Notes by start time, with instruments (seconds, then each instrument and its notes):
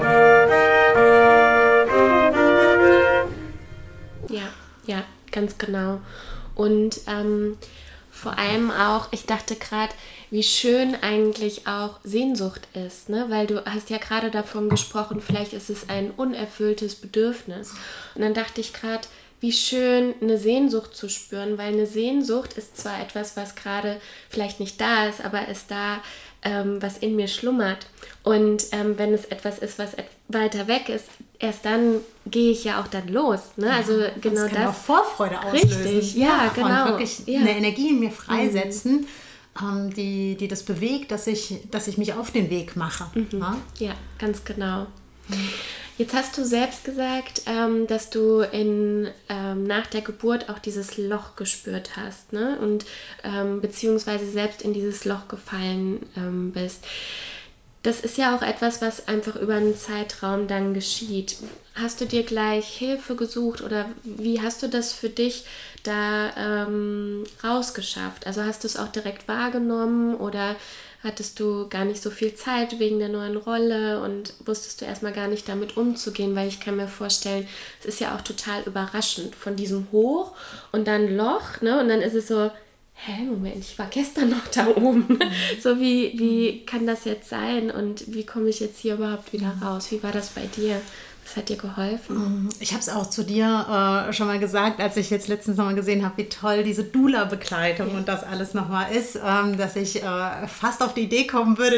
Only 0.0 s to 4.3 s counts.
0.00 double bass A#3, horn A#4, trumpet D5, clarinet F5
0.47 double bass D#4, trumpet D#5, clarinet G5
0.93 double bass A#3, trumpet D5, clarinet F5
1.88 double bass C4, horn G4, trumpet C5, clarinet D#5
2.10 horn F4
2.21 horn D#4
2.31 double bass D4, horn F4, trumpet A#4, clarinet D5
2.57 double bass D#4
2.79 double bass F4, clarinet C5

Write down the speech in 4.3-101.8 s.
Ja, ja, ganz genau. Und ähm, vor allem auch, ich dachte gerade, wie schön eigentlich auch Sehnsucht ist, ne? weil du hast ja gerade davon gesprochen, vielleicht ist es ein unerfülltes Bedürfnis. Und dann dachte ich gerade, wie schön eine Sehnsucht zu spüren, weil eine Sehnsucht ist zwar etwas, was gerade vielleicht nicht da ist, aber ist da, ähm, was in mir schlummert. Und ähm, wenn es etwas ist, was et weiter weg ist, erst dann gehe ich ja auch dann los. Ne? Ja, also genau das. Kann das. Auch Vorfreude auslösen. Richtig, ja, ja genau. Und wirklich ja. eine Energie in mir freisetzen. Mhm. Die, die das bewegt, dass ich, dass ich mich auf den Weg mache. Mhm. Ja? ganz genau. Mhm. Jetzt hast du selbst gesagt, ähm, dass du in, ähm, nach der Geburt auch dieses Loch gespürt hast ne? und ähm, beziehungsweise selbst in dieses Loch gefallen ähm, bist. Das ist ja auch etwas, was einfach über einen Zeitraum dann geschieht. Hast du dir gleich Hilfe gesucht oder wie hast du das für dich da ähm, rausgeschafft? Also hast du es auch direkt wahrgenommen oder hattest du gar nicht so viel Zeit wegen der neuen Rolle und wusstest du erstmal gar nicht damit umzugehen, weil ich kann mir vorstellen, es ist ja auch total überraschend von diesem Hoch und dann Loch, ne? Und dann ist es so, hä, Moment, ich war gestern noch da oben. Mhm. so wie, wie kann das jetzt sein und wie komme ich jetzt hier überhaupt wieder raus? Wie war das bei dir? Was hat dir geholfen? Mm, ich habe es auch zu dir äh, schon mal gesagt, als ich jetzt letztens noch mal gesehen habe, wie toll diese Dula-Begleitung ja. und das alles nochmal ist, ähm, dass ich äh, fast auf die Idee kommen würde,